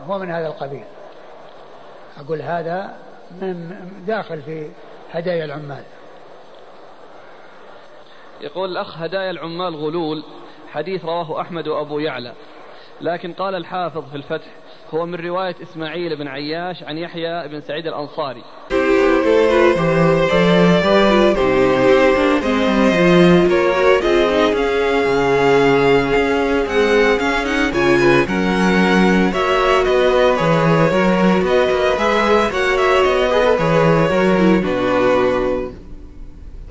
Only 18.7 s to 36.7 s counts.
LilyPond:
<<
  \new Staff \with { instrumentName = "violin" } { \time 4/4 \tempo 4 = 113 c''2. d''4~ | d''4 c''2 dis''4~ | dis''4 cis''4 dis''4 f''4~ | f''2. fis''4 |
f''8 fis''8 gis''4 fis''2 | e''4 dis''4 cis''2 | dis''4 e''4 fis''8 e''8 dis''4 | cis''2 b'2 | }
  \new Staff \with { instrumentName = "violin" } { \time 4/4 g'4 a'8 b'8 c''2 | b'4 g'2 c''4~ | c''4 ais'4 gis'2~ | gis'1~ |
gis'4 cis''8 b'8 ais'2 | cis''4 b'2 ais'4 | b'2 cis''4. b'8~ | b'4 ais'4 fis'2 | }
  \new Staff \with { instrumentName = "viola" } { \time 4/4 e'4. f'8 g'4 a'4 | g'8 f'8 dis'4. d'8 c'4 | f'4. fis'8 f'8 dis'8 cis'4~ | cis'2. gis4 |
cis'8 dis'8 f'4 cis'2 | fis'2 gis'4 fis'4~ | fis'4 gis'4 fis'4. gis'16 a'16 | gis'4 fis'8 e'8 d'2 | }
  \new Staff \with { instrumentName = "cello" } { \time 4/4 c'8 b8 a4 e4 f4 | g4 c4 c'8 ais8 gis8 g8 | f4 ais4 c'4 cis'4 | cis2 cis'4 c'4 |
cis'4 cis4 fis2 | ais4 b4 e4 fis4 | b8 ais8 gis4 ais4 b4 | e4 fis4 b,2 | }
>>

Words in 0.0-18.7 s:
هو من هذا القبيل. أقول هذا من داخل في هدايا العمال. يقول الأخ هدايا العمال غلول حديث رواه أحمد وأبو يعلى. لكن قال الحافظ في الفتح هو من رواية إسماعيل بن عياش عن يحيى بن سعيد الأنصاري